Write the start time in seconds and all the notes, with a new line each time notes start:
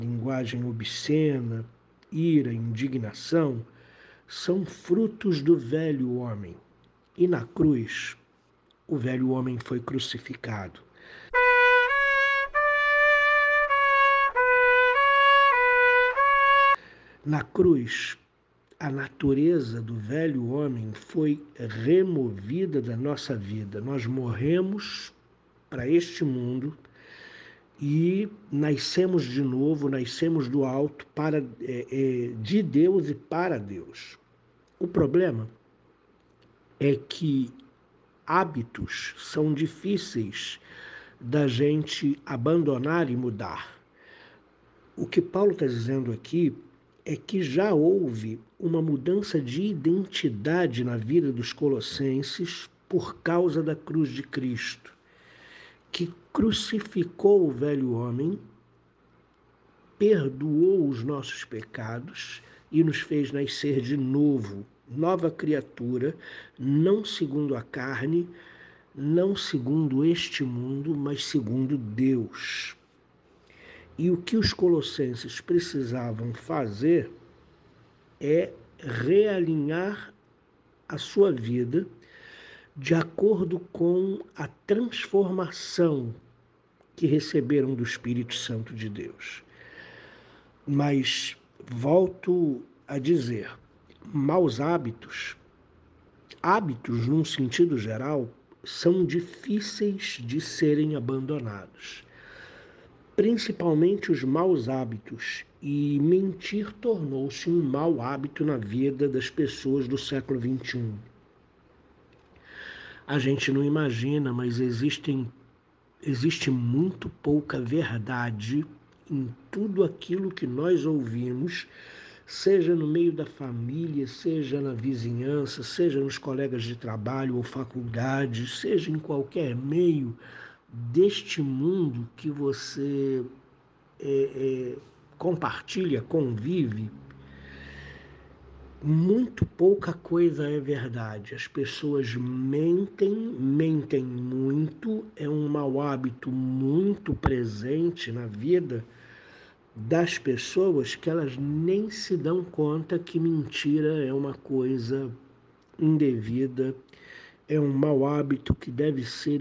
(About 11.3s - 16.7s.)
11.33 B4
11.88 C#5
12.54 D5
13.69 C#5
14.35 B4
14.94 C#5
15.51 B4
16.15 C#5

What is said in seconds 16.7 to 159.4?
Na cruz, a natureza do velho homem foi removida da nossa vida. Nós morremos para este mundo e nascemos de novo, nascemos do alto para é, é, de Deus e para Deus. O problema é que hábitos são difíceis da gente abandonar e mudar. O que Paulo está dizendo aqui é que já houve uma mudança de identidade na vida dos colossenses por causa da cruz de Cristo que crucificou o velho homem, perdoou os nossos pecados e nos fez nascer de novo, nova criatura, não segundo a carne, não segundo este mundo, mas segundo Deus. E o que os colossenses precisavam fazer é realinhar a sua vida de acordo com a transformação que receberam do Espírito Santo de Deus. Mas volto a dizer, maus hábitos, hábitos num sentido geral, são difíceis de serem abandonados. Principalmente os maus hábitos, e mentir tornou-se um mau hábito na vida das pessoas do século XXI a gente não imagina, mas existem, existe muito pouca verdade em tudo aquilo que nós ouvimos, seja no meio da família, seja na vizinhança, seja nos colegas de trabalho ou faculdade, seja em qualquer meio deste mundo que você é, é, compartilha, convive muito pouca coisa é verdade. As pessoas mentem, mentem muito, é um mau hábito muito presente na vida das pessoas que elas nem se dão conta que mentira é uma coisa indevida, é um mau hábito que deve ser